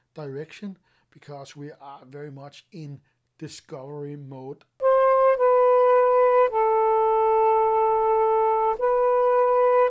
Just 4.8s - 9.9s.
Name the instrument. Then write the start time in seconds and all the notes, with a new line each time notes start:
saxophone
4.80 C5
5.37 B4
6.49 A4
8.78 B4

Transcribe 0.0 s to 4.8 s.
direction because we are very much in discovery mode